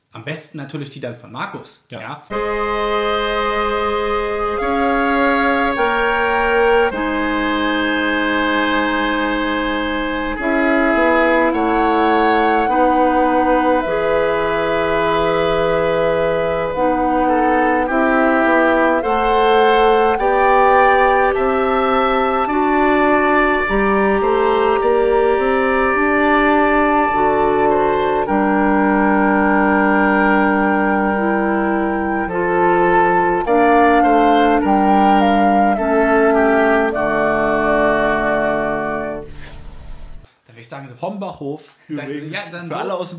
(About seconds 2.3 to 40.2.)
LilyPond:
<<
  \new Staff \with { instrumentName = "flute" } { \time 4/4 \tempo 4 = 52 dis''2 f''4 g''4 | gis''2. e''4 | fis''2 e''2~ | e''8 fis''4 e''4 fis''4 g''8~ |
g''8 a''2 ais''4.~ | ais''8 a''2 g''4.~ | g''2 a''4 f''4 | g''8 f''8 e''4 d''2 | }
  \new Staff \with { instrumentName = "oboe" } { \time 4/4 c''2 cis''2 | c''2. gis'4 | cis''4 b'2.~ | b'4 a'8 g'4 c''4 d''8~ |
d''8 e''4 d''4. c''8 d''8~ | d''2 c''8 ais'4.~ | ais'2 a'4 d''8 c''8 | ais'4 a'8 g'8 fis'2 | }
  \new Staff \with { instrumentName = "clarinet" } { \time 4/4 gis'2. ais'4 | dis'2. e'4~ | e'4 dis'4 gis'2~ | gis'8 dis'4 e'4 a'4 g'8~ |
g'4. fis'4 g'4.~ | g'4. fis'4 d'4.~ | d'4 e'4 f'4 d'4~ | d'4 cis'4 a2 | }
  \new Staff \with { instrumentName = "bassoon" } { \time 4/4 gis2 cis'4 ais4 | gis2. cis'8 b8 | a4 b4 e2~ | e8 b4 c'8 b8 a4 b8~ |
b8 c'4 d'4 g8 a8 ais8 | c'8 d'4 d4 g4.~ | g2 f4 ais8 a8 | g4 a4 d2 | }
>>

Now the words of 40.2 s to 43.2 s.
Dann würde ich sagen, so, Hombachhof, dann, übrigens, ja, dann für go- alle aus dem